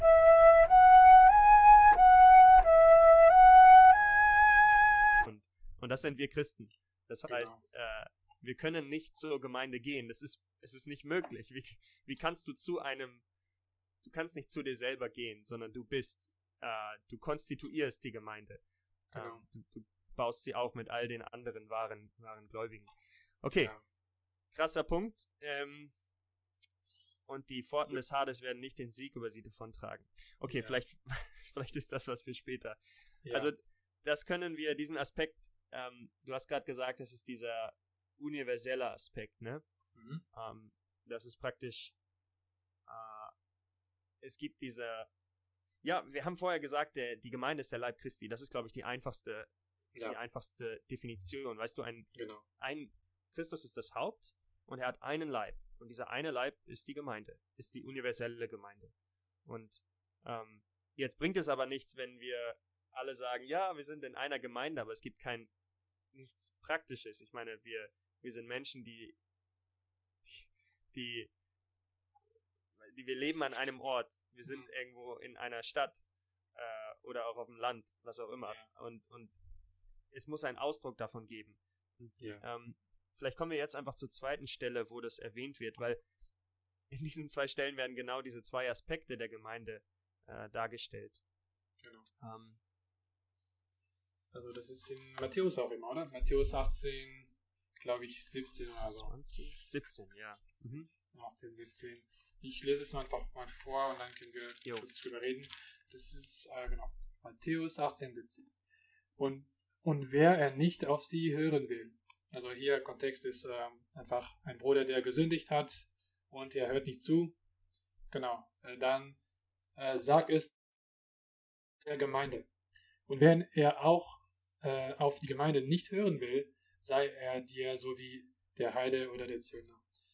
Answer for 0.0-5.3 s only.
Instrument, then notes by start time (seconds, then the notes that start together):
flute
0.00 E5
0.67 F#5
1.28 G#5
1.96 F#5
2.63 E5
3.29 F#5
3.92 G#5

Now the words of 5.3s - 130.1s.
Und, und das sind wir Christen. Das Genau. heißt, äh, wir können nicht zur Gemeinde gehen. Das ist, es ist nicht möglich. Wie, wie kannst du zu einem, du kannst nicht zu dir selber gehen, sondern du bist, äh, du konstituierst die Gemeinde. Genau. Ähm, du, du baust sie auf mit all den anderen wahren, wahren Gläubigen. Okay, Ja. krasser Punkt. Ähm, und die Pforten des Hades werden nicht den Sieg über sie davontragen. Okay, Ja. vielleicht, vielleicht ist das was für später. Ja. Also, das können wir, diesen Aspekt, ähm, du hast gerade gesagt, das ist dieser universelle Aspekt, ne? mhm. Ähm, das ist praktisch, äh, es gibt diese, ja, wir haben vorher gesagt, der, die Gemeinde ist der Leib Christi. Das ist, glaube ich, die einfachste, Ja. die einfachste Definition. Weißt du, ein, Genau. ein Christus ist das Haupt und er hat einen Leib. Und dieser eine Leib ist die Gemeinde, ist die universelle Gemeinde. Und ähm, jetzt bringt es aber nichts, wenn wir alle sagen, ja, wir sind in einer Gemeinde, aber es gibt kein nichts Praktisches. Ich meine, wir, wir sind Menschen, die, die, die, die wir leben an einem Ort. Wir sind Mhm. irgendwo in einer Stadt äh, oder auch auf dem Land, was auch immer. Ja. Und, und es muss einen Ausdruck davon geben. Und Ja. ähm, vielleicht kommen wir jetzt einfach zur zweiten Stelle, wo das erwähnt wird, weil in diesen zwei Stellen werden genau diese zwei Aspekte der Gemeinde äh, dargestellt. Genau. Ähm, Also das ist in Matthäus auch immer, oder? Matthäus 18, glaube ich, 17 oder so. 20, 17, ja. Mhm. 18, 17. Ich lese es mal einfach mal vor und dann können wir Jo. kurz drüber reden. Das ist, äh, genau, Matthäus 18, 17. Und, und wer er nicht auf sie hören will. Also hier Kontext ist ähm, einfach ein Bruder, der gesündigt hat und er hört nicht zu. Genau. Äh, dann äh, sagt es der Gemeinde. Und wenn er auch äh, auf die Gemeinde nicht hören will, sei er dir so wie der Heide oder der Zöllner.